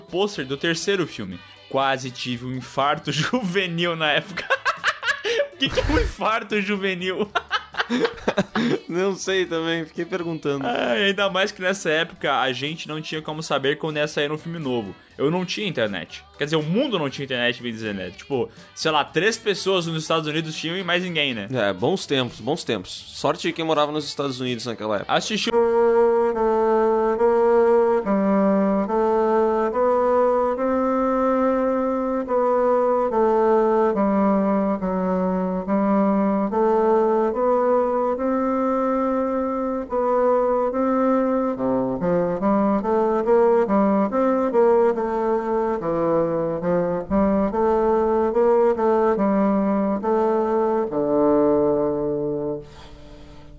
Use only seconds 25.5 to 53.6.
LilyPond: \new Staff \with { instrumentName = "bassoon" } { \time 4/4 \tempo 4 = 71 ais4 a4 ais4 g4 | a4 b4 c'2 | b4 a4 g4 fis4 | g4 a4 b4 c'4~ |
c'4 b4 c'4 c8 f8 | g8 a8 ais8 g8 c'8 ais8 a4 | e4 f8 g8 a4 ais8 a8 | g4 a4 d2 | }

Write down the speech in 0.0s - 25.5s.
pôster do terceiro filme. Quase tive um infarto juvenil na época. O que, que é um infarto juvenil? Não sei também, fiquei perguntando. Ainda mais que nessa época a gente não tinha como saber quando ia sair um filme novo. Eu não tinha internet. Quer dizer, o mundo não tinha internet, bem dizer, né? Tipo, sei lá, três pessoas nos Estados Unidos tinham e mais ninguém, né? É, bons tempos, bons tempos. Sorte de quem morava nos Estados Unidos naquela época. Assisti